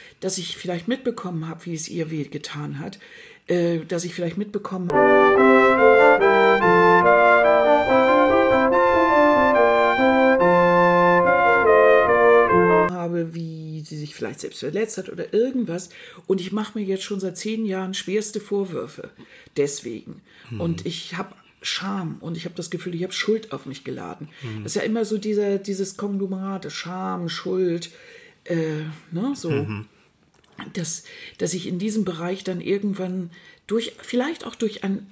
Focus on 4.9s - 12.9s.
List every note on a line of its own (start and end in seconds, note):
4.90 5.34 B3
4.90 5.33 D4
4.90 5.74 G4
4.90 5.37 D5
5.36 5.77 C4
5.36 5.98 C4
5.36 5.77 E5
5.77 6.17 A3
5.77 6.19 C5
5.77 6.19 F5
5.98 6.19 D4
6.17 6.59 G3
6.17 6.59 E4
6.17 6.60 A#4
6.17 6.61 G5
6.59 7.01 F3
6.59 7.43 F4
6.59 7.02 A4
6.59 7.03 A5
7.01 7.85 A#3
7.01 7.85 D5
7.01 7.43 F5
7.43 7.64 E4
7.43 8.69 G5
7.64 7.85 D4
7.85 8.07 C4
7.85 8.07 E4
7.85 9.09 C5
8.07 8.28 D4
8.07 8.28 F4
8.29 8.50 E4
8.29 8.50 G4
8.50 8.70 C4
8.50 8.71 E4
8.70 8.91 F4
8.70 9.97 F4
8.70 9.54 A5
8.93 9.13 E4
9.09 9.34 D4
9.09 9.93 D5
9.35 9.55 C4
9.54 9.96 A#3
9.54 10.38 G5
9.96 10.38 C4
9.96 10.39 E4
9.96 11.45 C5
10.39 11.23 F3
10.39 12.68 F4
10.39 11.23 A5
11.24 11.61 C#4
11.24 11.65 F5
11.45 11.65 A#4
11.61 12.03 A3
11.61 12.07 C5
11.61 12.07 D#5
12.05 12.47 A#3
12.05 12.46 A#4
12.05 12.48 D5
12.46 12.89 F3
12.46 12.88 A4
12.46 12.89 C5
12.68 12.89 D#4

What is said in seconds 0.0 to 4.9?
dass ich vielleicht mitbekommen habe, wie es ihr weh getan hat, äh, dass ich vielleicht mitbekommen